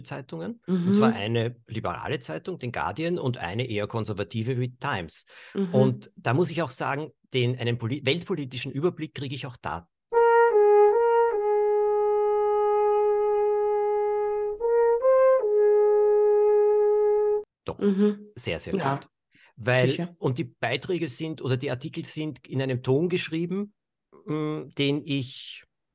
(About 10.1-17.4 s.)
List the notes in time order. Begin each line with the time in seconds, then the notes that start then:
10.12 A#4
10.51 G#4
10.92 A#4
11.31 G#4
14.60 A#4
15.00 C5
15.40 G#4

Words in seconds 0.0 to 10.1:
Zeitungen. Mhm. Und zwar eine liberale Zeitung, den Guardian, und eine eher konservative wie Times. Mhm. Und da muss ich auch sagen, den, einen weltpolitischen Überblick kriege ich auch da